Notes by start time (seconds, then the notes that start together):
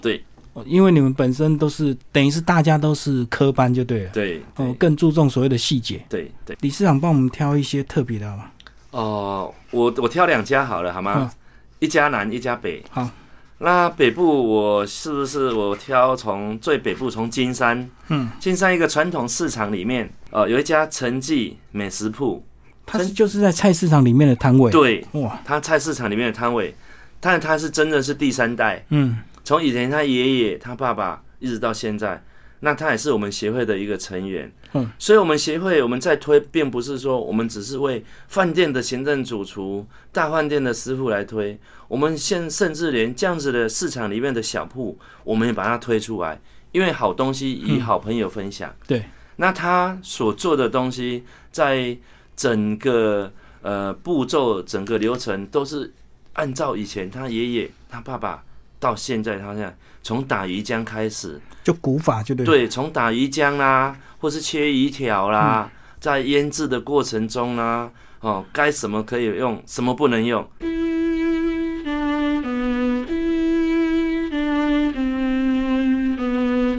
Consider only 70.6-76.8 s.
70.62 E4
71.85 D4
72.43 B3
73.09 E4
74.31 D4
74.94 C4
76.18 B3